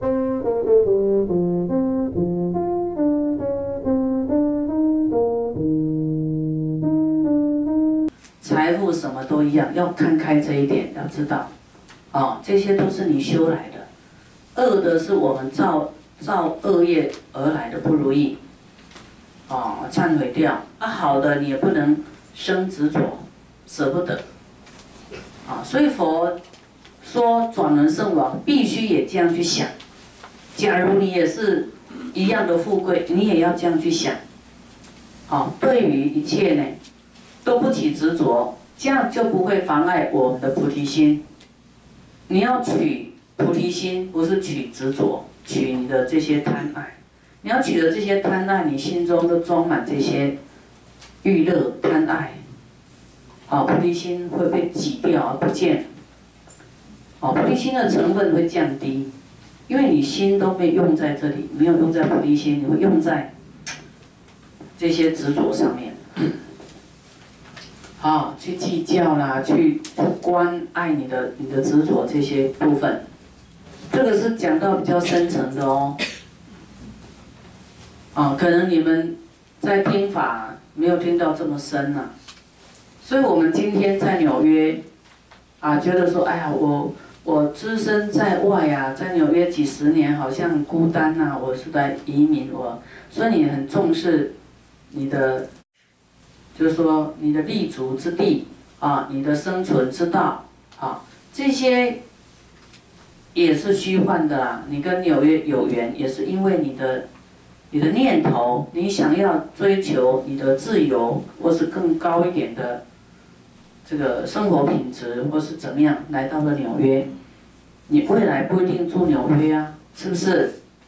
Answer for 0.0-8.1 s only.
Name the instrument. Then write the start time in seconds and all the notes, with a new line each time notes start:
tuba
0.01 C4
0.44 A#3
0.65 A3
0.85 G3
1.28 F3
1.68 C4
2.15 F3
2.54 F4
2.96 D4
3.38 C#4
3.84 C4
4.28 D4
4.68 D#4
5.11 A#3
5.55 D#3
6.82 D#4
7.24 D4
7.66 D#4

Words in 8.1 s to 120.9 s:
财富什么都一样，要看开这一点，要知道，哦，这些都是你修来的，恶的是我们造造恶业而来的不如意。哦，忏悔掉啊！好的，你也不能生执着，舍不得。啊，所以佛说转轮圣王必须也这样去想。假如你也是一样的富贵，你也要这样去想。好，对于一切呢，都不起执着，这样就不会妨碍我们的菩提心。你要取菩提心，不是取执着，取你的这些贪爱。你要取得这些贪爱，你心中都装满这些欲乐贪爱，好菩提心会被挤掉而不见，好菩提心的成分会降低，因为你心都被用在这里，没有用在菩提心，你会用在这些执着上面，好 去计较啦，去去关爱你的你的执着这些部分，这个是讲到比较深层的哦。啊，可能你们在听法没有听到这么深呢，所以我们今天在纽约，啊，觉得说，哎呀，我我只身在外呀，在纽约几十年，好像孤单呐，我是在移民，我，所以你很重视你的，就是说你的立足之地啊，你的生存之道啊，这些也是虚幻的啦。你跟纽约有缘，也是因为你的。你的念头，你想要追求你的自由，或是更高一点的这个生活品质，或是怎么样，来到了纽约，你未来不一定住纽约啊，是不是？